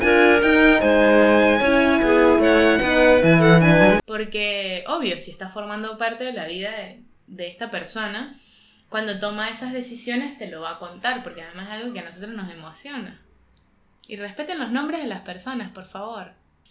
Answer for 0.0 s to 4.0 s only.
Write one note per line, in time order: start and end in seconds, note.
0.00 0.42 D4
0.00 0.40 F4
0.00 0.80 A#4
0.00 0.40 G#5
0.41 1.61 D#4
0.41 0.81 D#4
0.41 0.80 G5
0.80 1.60 G#3
0.80 1.59 C5
0.80 2.40 G#5
1.59 2.00 C#4
1.59 2.82 E4
1.59 1.99 C#5
2.02 2.38 B3
2.02 2.40 G#4
2.38 2.78 A3
2.38 2.80 C#5
2.38 3.22 F#5
2.80 3.22 B3
2.80 3.19 D#4
2.80 3.39 B4
3.19 3.81 E3
3.19 3.59 E4
3.19 3.41 G#5
3.39 3.59 A4
3.39 3.60 F#5
3.59 3.99 D4
3.59 4.00 B4
3.59 4.00 G#5
3.81 3.90 F#3
3.90 4.00 G#3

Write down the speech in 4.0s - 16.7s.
Porque, obvio, si está formando parte de la vida de, de esta persona, cuando toma esas decisiones te lo va a contar, porque además es algo que a nosotros nos emociona. Y respeten los nombres de las personas, por favor.